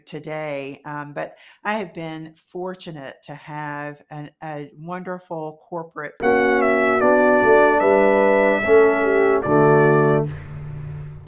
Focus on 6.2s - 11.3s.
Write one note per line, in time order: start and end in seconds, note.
6.20 7.01 A#3
6.20 7.00 C#4
6.20 7.79 F#4
6.20 6.61 F#5
6.61 7.00 E5
7.00 7.41 B3
7.00 8.62 D4
7.00 7.79 D5
7.43 7.80 A3
7.79 8.62 G3
7.79 8.60 B4
7.79 9.42 E5
8.63 9.45 A3
8.63 9.44 C#4
8.63 9.03 A4
9.03 9.43 G4
9.42 10.26 D3
9.42 10.27 A3
9.42 10.24 F#4
9.42 10.23 D5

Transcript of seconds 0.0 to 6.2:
today. Um, but I have been fortunate to have an, a wonderful corporate